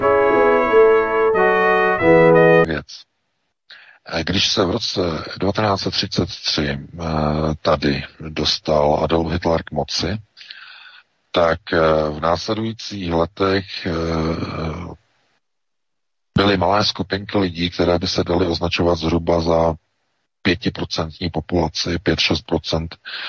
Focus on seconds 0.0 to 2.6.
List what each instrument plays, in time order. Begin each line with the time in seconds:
0.00 tuba C#4, trombone E4, horn G#4, trumpet C#5
0.35 tuba B3
0.67 tuba A3, horn A4
1.33 tuba F#3, trombone F#4, trumpet D#5
1.98 tuba E3, trombone B3, horn G#4, trumpet E5
2.34 trumpet D#5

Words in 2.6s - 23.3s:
věc. Když se v roce 1933 eh, tady dostal Adolf Hitler k moci, tak eh, v následujících letech eh, byly malé skupinky lidí, které by se daly označovat zhruba za pětiprocentní populaci, 5-6%,